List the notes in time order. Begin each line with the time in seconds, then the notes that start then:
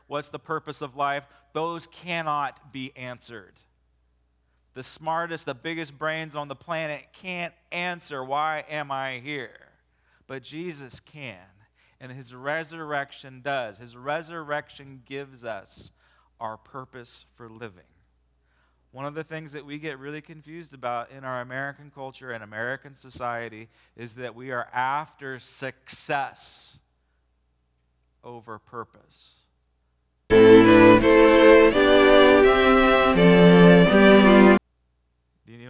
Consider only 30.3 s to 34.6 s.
30.30 A2 C4 E4 A4
30.64 D4 B4
31.01 A3 E4 A4 C5
31.71 B3 D4 G4 D5
32.43 C4 E5
33.14 F3 A4 D5
33.87 G3 B3 G4
34.24 F4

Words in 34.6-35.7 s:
Do you know